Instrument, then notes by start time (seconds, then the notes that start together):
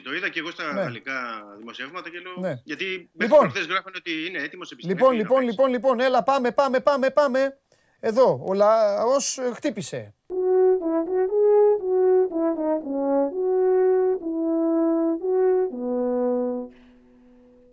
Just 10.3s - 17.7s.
horn
10.30 F#4
10.80 E4
11.06 F#4
11.28 G#4
11.79 F#4
12.30 E4
12.55 D#4
12.83 C#4
13.31 F#4
14.21 E4
15.20 F#4
15.70 B3